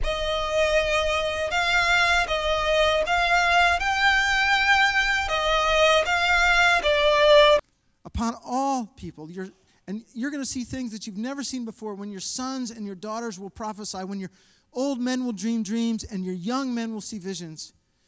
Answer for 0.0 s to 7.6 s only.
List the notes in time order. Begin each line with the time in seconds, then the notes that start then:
0.03 D#5
1.51 F5
2.28 D#5
3.06 F5
3.79 G5
5.28 D#5
6.05 F5
6.83 D5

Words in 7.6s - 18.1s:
upon all people. You're, and you're going to see things that you've never seen before when your sons and your daughters will prophesy, when your old men will dream dreams, and your young men will see visions.